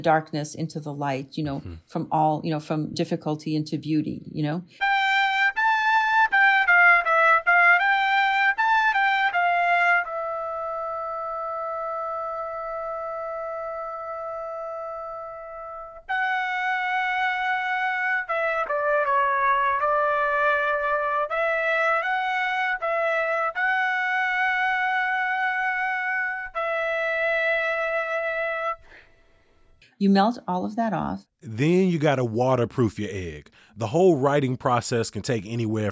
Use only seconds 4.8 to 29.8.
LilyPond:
\new Staff \with { instrumentName = "trumpet" } { \time 4/4 \tempo 4 = 80 g''4 a''4 g''8 f''8 e''8 f''8 | g''4 a''8 g''8 f''4 e''4~ | e''1~ | e''2. fis''4~ |
fis''2 e''8 d''8 cis''4 | d''2 e''4 fis''4 | e''4 fis''2.~ | fis''4 e''2. | }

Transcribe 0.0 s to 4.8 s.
darkness into the light, you know, mm-hmm. from all, you know, from difficulty into beauty, you know.